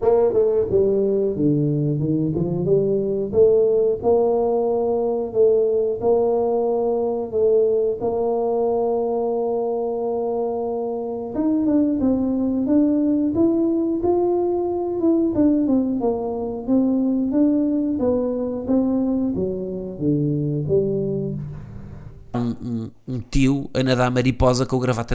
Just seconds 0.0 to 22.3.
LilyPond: \new Staff \with { instrumentName = "tuba" } { \time 4/4 \tempo 4 = 90 ais8 a8 g4 d4 dis8 f8 | g4 a4 ais2 | a4 ais2 a4 | ais1~ |
ais4 dis'8 d'8 c'4 d'4 | e'4 f'4. e'8 d'8 c'8 | ais4 c'4 d'4 b4 | c'4 fis4 d4 g4 | }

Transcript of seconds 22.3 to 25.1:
um, um, um tio a nadar mariposa com o gravata